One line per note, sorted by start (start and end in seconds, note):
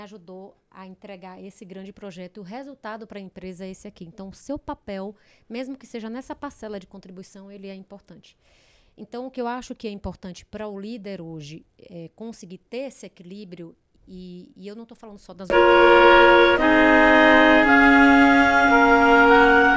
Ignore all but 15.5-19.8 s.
15.50 16.57 A#3
15.50 16.58 F4
15.50 16.58 A#4
15.50 16.57 C#5
16.57 17.63 C4
16.57 17.64 D#4
16.57 18.71 G#4
16.57 17.64 D#5
17.63 18.68 C#4
17.63 19.77 C#4
17.63 19.27 F5
18.68 19.75 A#3
18.68 19.77 A#4
19.28 19.77 F#5